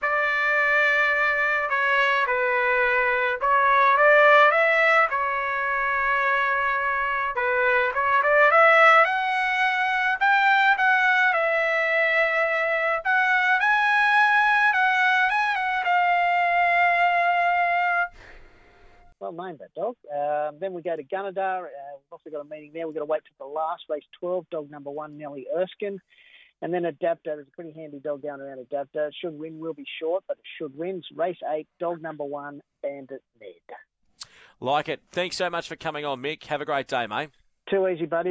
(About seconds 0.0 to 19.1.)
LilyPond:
\new Staff \with { instrumentName = "trumpet" } { \time 4/4 \tempo 4 = 106 d''2. cis''4 | b'2 cis''4 d''4 | e''4 cis''2.~ | cis''4 b'4 cis''8 d''8 e''4 |
fis''2 g''4 fis''4 | e''2. fis''4 | gis''2 fis''4 gis''8 fis''8 | f''1 | }